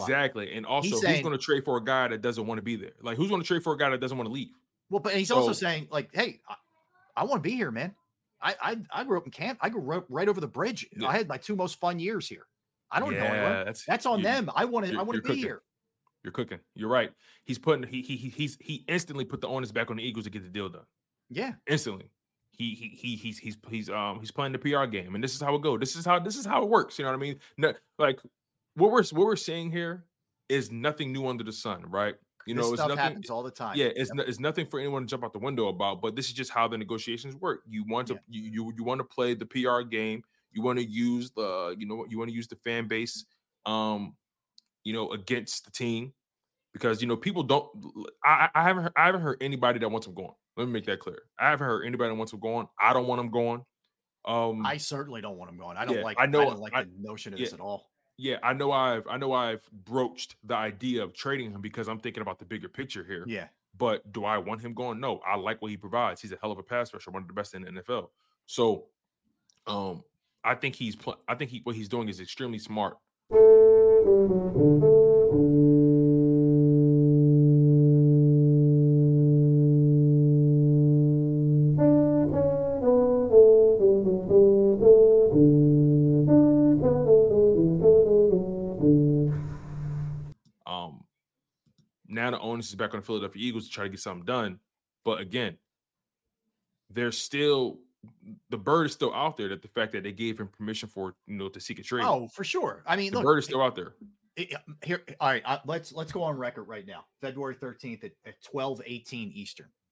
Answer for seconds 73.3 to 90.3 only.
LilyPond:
\new Staff \with { instrumentName = "tuba" } { \time 4/4 \tempo 4 = 120 a4. g8 fis8 d8 a4 | d1~ | d1~ | d1~ |
d4 d'4 cis'4 b4 | a4 g8 fis8 g4 a4 | d2 d'4 b8 a8 | gis8 e8 a8 gis8 fis4 d4 | }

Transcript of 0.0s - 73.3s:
exactly. And also, He's who's saying- going to trade for a guy that doesn't want to be there? Like, who's going to trade for a guy that doesn't want to leave? Well, but he's also saying, like, hey, I, I want to be here, man. I, I I grew up in camp. I grew up right over the bridge. Yeah. I had my two most fun years here. I don't know Yeah, anywhere. that's- That's, on you- them. I want to. I want to be cooking. here. You're cooking. You're right. He's putting he he he- he's he instantly put the onus back on the Eagles to get the deal done. Yeah. Instantly. He he he he's he's he's um he's playing the PR game, and this is how it go. This is how this is how it works. You know what I mean? No, like what we're what we're seeing here is nothing new under the sun, right? You know, This it's stuff nothing. happens all the time. Yeah, it's no, it's nothing for anyone to jump out the window about. But this is just how the negotiations work. You want to you, you you want to play the PR game. You want to use the you know you want to use the fan base, um, you know, against the team because you know people don't. I I haven't heard, I haven't heard anybody that wants him going. Let me make that clear. I haven't heard anybody that wants him going. I don't want him going. Um, I certainly don't want him going. I don't yeah, like. I know- know. I don't like I- the notion of yeah. this at all. Yeah, I know I've I know I've broached the idea of trading him because I'm thinking about the bigger picture here. Yeah. But do I want him going? No, I like what he provides. He's a hell of a pass rusher, one of the best in the NFL. So, um, I think he's pl- I think he what he's doing is extremely smart.